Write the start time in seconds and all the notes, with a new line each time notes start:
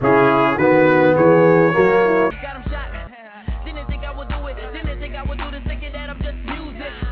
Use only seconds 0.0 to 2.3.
0.00 C#3 C#4 E4 G#4
0.56 D#3 B3 F#4 B4
1.15 E3 G#4 C#5
1.72 F#3 A#3 F#4
2.05 E4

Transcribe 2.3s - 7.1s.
Got 'em shot. Didn't think I would do it. Didn't think I would do this. Thinking that I'm just music.